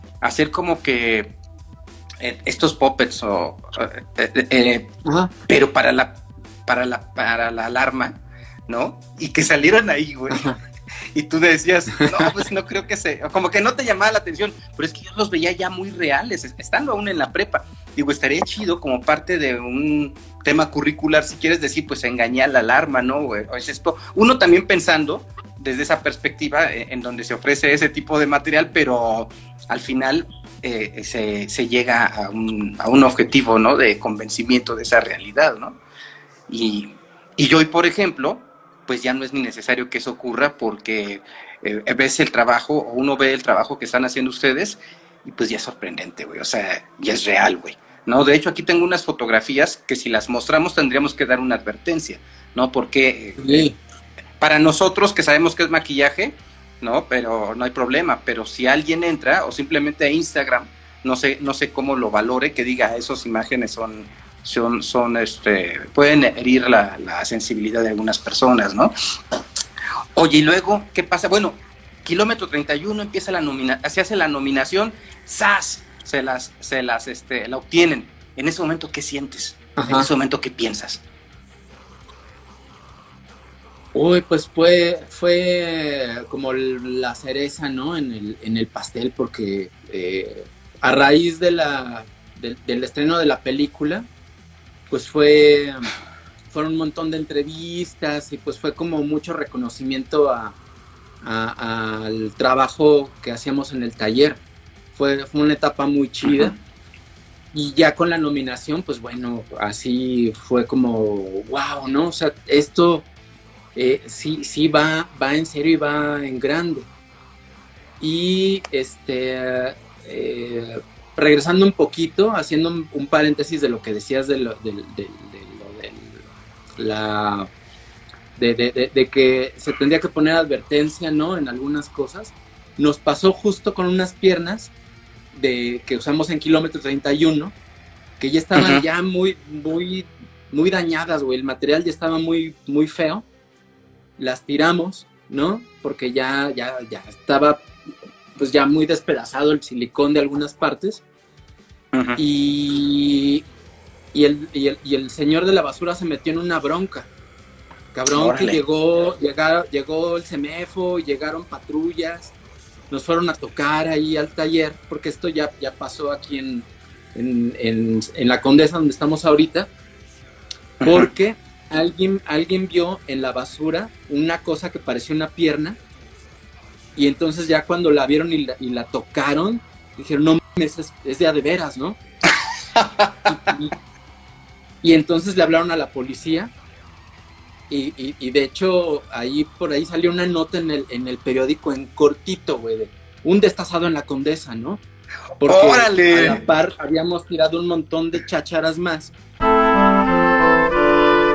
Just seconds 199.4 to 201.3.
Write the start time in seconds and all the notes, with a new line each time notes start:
199.40 A3 C4 E4 A4
199.73 G3
200.05 F3 A4 C5
200.37 E3
200.70 D3 F4 B4 D5